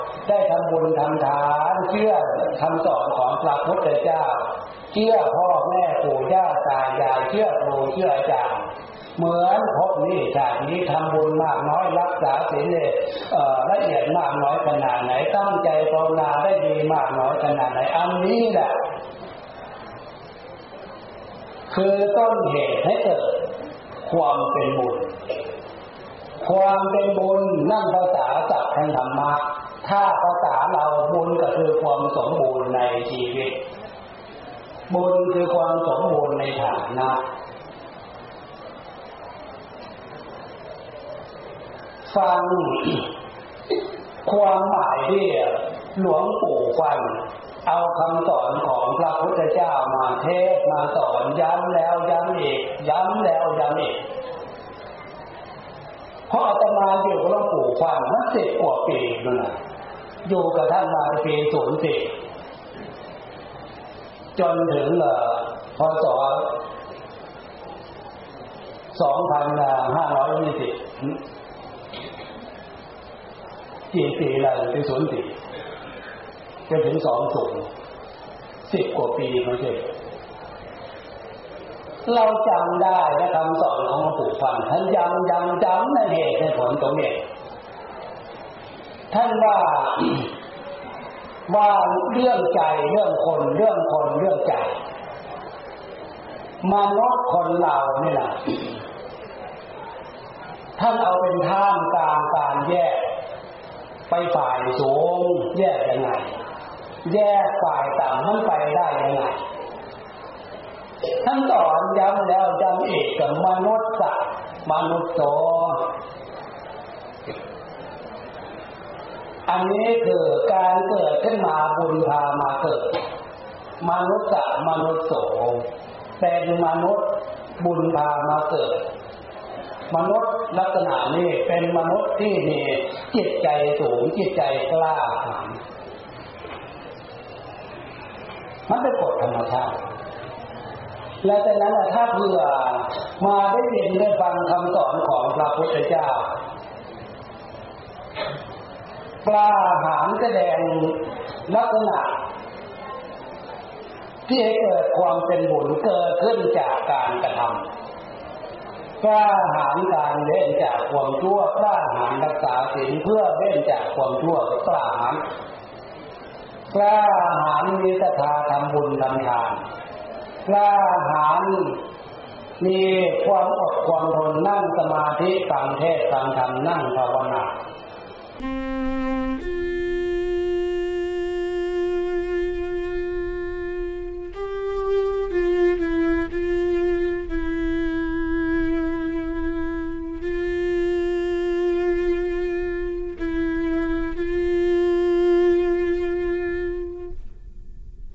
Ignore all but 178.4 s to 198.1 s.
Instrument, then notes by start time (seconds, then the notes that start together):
viola
178.40 C4
179.41 F4
184.34 G4
185.31 F4
185.79 E4
186.31 F4
187.28 E4
190.21 F4
193.19 E4
194.16 F4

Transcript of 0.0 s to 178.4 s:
ได้ทำบุญทำทานเชื่อคำสอนของพระพุทธเจ้าเชื่อพ่อแม่ปู่ย่าตายายเชื่อครูเชื่ออาจารย์เหมือนพบนี้ชาตินี้ทำบุญมากน้อยรักษาศีลเลยละเอียดมากน้อยขนาดไหนตั้งใจภาวนาได้ดีมากน้อยขนาดไหนอันนี้แหละคือต้นเหตุให้เกิดความเป็นบุญความเป็นบุญนั่นภาษาศัพท์ทางธรรมะถ้าภาษาเราบุญก็คือความสมบูรณ์ในชีวิตบุญคือความสมบูรณ์ในฐานะฟังความหมายที่หลวงปู่ฟันเอาคำสอนของพระพุทธเจ้ามาเทศมาสอนย้ำแล้วย้ำอีกย้ำแล้วย้ำอีกเพราะอาตมาอยู่กับหลวงปู่ฟันมาสิบกว่าปีนั่นแหละอยู่กับท่านมาปีศูนย์สิจนถึงพศสองพันห้าร้อยยี่สิบกี่ปีแล้วปีศูนย์สิจนถึงสองศูนย์สิบกว่าปีไม่ใช่เราจำได้และคำสอนของหลวงปู่ฟันท่านย้ำย้ำย้ำในเหตุในผลตรงนี้ท่านว่าว่าเรื่องใจเรื่องคนเรื่องคนเรื่องใจมนุษย์คนเราเนี่ยนะท่านเอาเป็นท่ามกลางการแยกไปฝ่ายสูงแยกยังไงแยกฝ่ายต่ำมันไปได้ยังไงท่านสอนย้ำแล้วย้ำอีกกับมนุษย์สัตว์มนุษย์โตอันนี้คือการเกิดขึ้นมาบุญพามาเกิดมนุษย์สัตว์มนุษย์โสเป็นมนุษย์บุญพามาเกิดมนุษย์ลักษณะนี้เป็นมนุษย์ที่มีจิตใจสูงจิตใจกล้าหาญมันเป็นกฎธรรมชาติและจากนั้นถ้าเผื่อมาได้ยินได้ฟังคำสอนของพระพุทธเจ้ากล้าหาญแสดงลักษณะที่ให้เกิดความเป็นบุญเกิดขึ้นจากการกระทำกล้าหาญการเล่นจากความชั่วกล้าหาญรักษาศีลเพื่อเล่นจากความชั่วกล้าหาญกล้าหาญมีศรัทธาทำบุญทำทานกล้าหาญมีความอดความทนนั่งสมาธิฟังเทศฟังธรรมนั่งภาวนา